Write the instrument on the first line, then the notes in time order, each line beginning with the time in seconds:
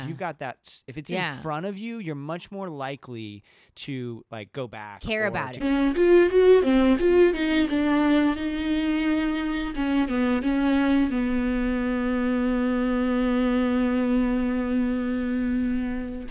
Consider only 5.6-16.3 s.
viola
5.60 C#4
5.94 F4
6.29 F#4
6.62 C4
6.99 F4
7.33 D#4
7.69 D4
8.36 D#4
9.75 C#4
10.08 B3
10.42 C#4
11.10 B3